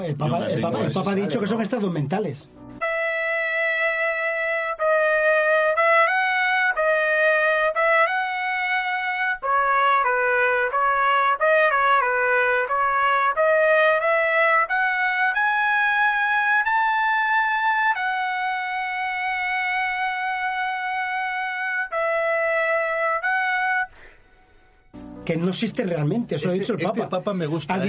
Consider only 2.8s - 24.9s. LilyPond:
\new Staff \with { instrumentName = "trumpet" } { \time 4/4 \tempo 4 = 91 e''2. dis''4~ | dis''8 e''8 fis''4 dis''4. e''8 | fis''2 cis''4 b'4 | cis''4 dis''8 cis''8 b'4 cis''4 |
dis''4 e''4 fis''4 gis''4~ | gis''4 a''2 fis''4~ | fis''1~ | fis''4 e''2 fis''4 | }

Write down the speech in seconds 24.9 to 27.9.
Que no existen realmente, eso lo ha Este- dicho el este Papa. Papa me gusta, Ha ¿eh?